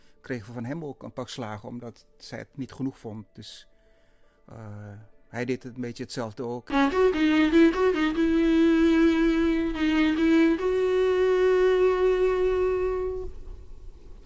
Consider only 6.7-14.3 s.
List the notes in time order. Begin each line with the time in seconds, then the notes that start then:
6.70 C#4
6.92 F#4
7.13 D#4
7.52 E4
7.73 F#4
7.94 D#4
8.15 E4
9.74 D#4
10.17 E4
10.58 F#4